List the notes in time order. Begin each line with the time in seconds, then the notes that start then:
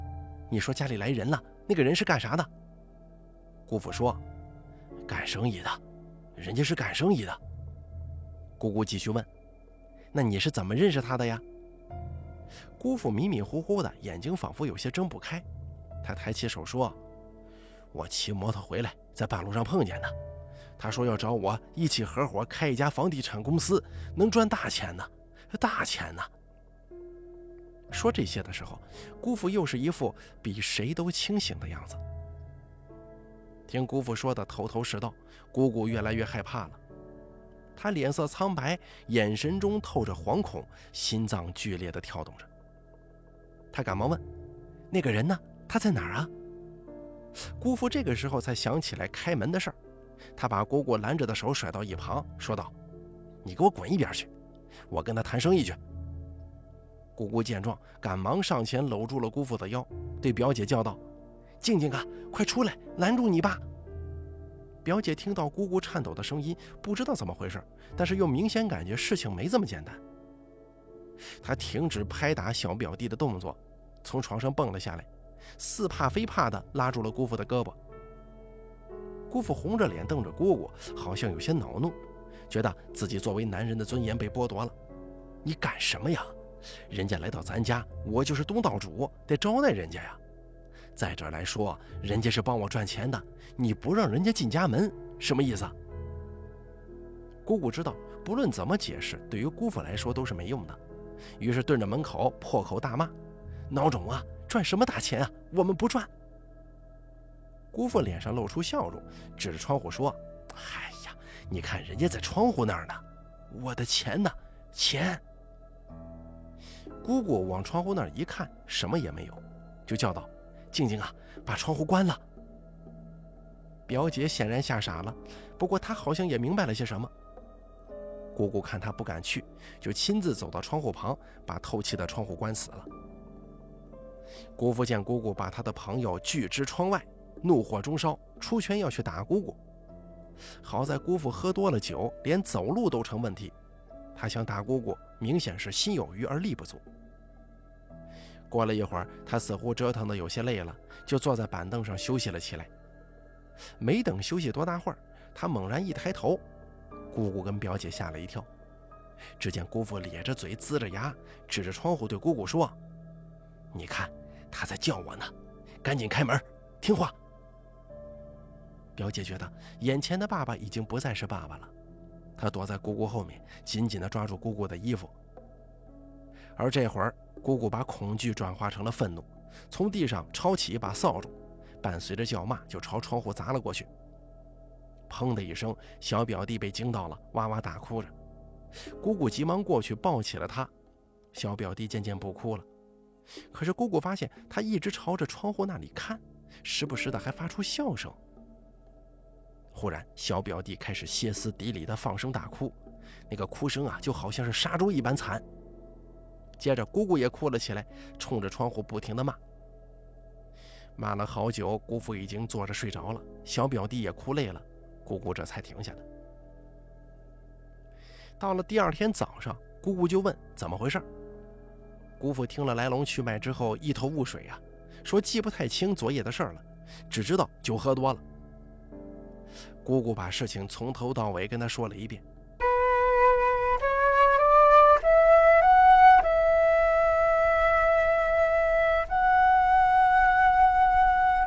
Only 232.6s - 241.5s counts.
232.60 B4
233.80 C#5
234.38 D5
235.02 E5
235.61 F#5
236.22 E5
239.08 F#5